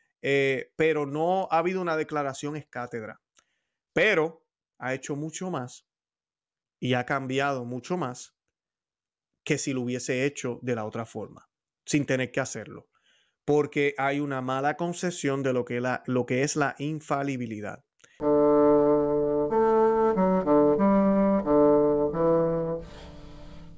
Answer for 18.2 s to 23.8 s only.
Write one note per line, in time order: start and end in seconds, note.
18.20 19.49 D3
19.49 20.14 A3
20.15 20.44 F#3
20.44 20.76 D3
20.77 21.42 G3
21.43 22.09 D3
22.12 22.77 E3